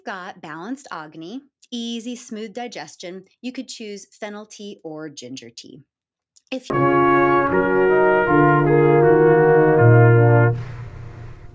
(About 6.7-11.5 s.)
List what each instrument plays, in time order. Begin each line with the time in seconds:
6.70 tuba C#3, trombone C#4, horn F4, trumpet C#5
7.50 tuba F#3, horn F#4, trumpet A#4
7.89 trombone D#4
8.26 tuba D3, trombone F4, horn F4
8.65 trombone A#3, trumpet G#4
9.02 tuba D#3, trumpet F#4
9.42 horn D#4
9.77 tuba A#2, trumpet F4
10.14 horn D4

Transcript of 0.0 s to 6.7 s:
got balanced agni, easy, smooth digestion, you could choose fennel tea or ginger tea. If